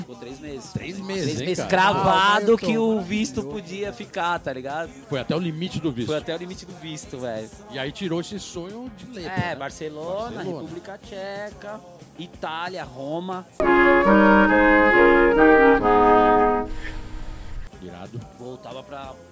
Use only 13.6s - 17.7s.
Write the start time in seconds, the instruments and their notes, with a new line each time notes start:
13.60 bassoon C#3, clarinet F4, oboe G#4, flute C#5
14.04 bassoon G3, clarinet D#4, oboe A#4
14.47 bassoon G#3, oboe G#4, flute C5
14.89 bassoon C#3, clarinet F4, flute A#4
15.33 bassoon D#3, clarinet D#4, oboe G4
15.56 clarinet C#4
15.77 bassoon G#2, clarinet B3, oboe D#4, flute G#4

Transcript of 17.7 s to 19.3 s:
Irado. Voltava pra,